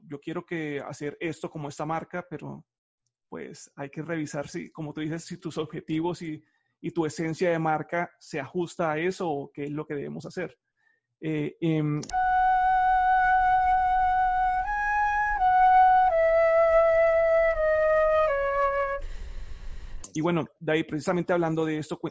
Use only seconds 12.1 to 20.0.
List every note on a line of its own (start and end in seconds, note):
12.10 14.64 F#5
14.64 15.37 G#5
15.37 16.09 F#5
16.09 17.54 E5
17.54 18.27 D#5
18.27 19.00 C#5